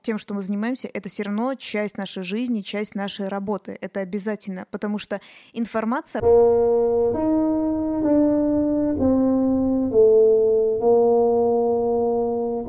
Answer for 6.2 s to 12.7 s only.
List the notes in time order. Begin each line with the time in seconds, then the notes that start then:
6.21 A#3
7.13 D#4
8.03 D4
8.99 C4
9.91 A3
10.80 A#3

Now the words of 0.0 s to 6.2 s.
тем, что мы занимаемся, это все равно часть нашей жизни, часть нашей работы. Это обязательно, потому что информация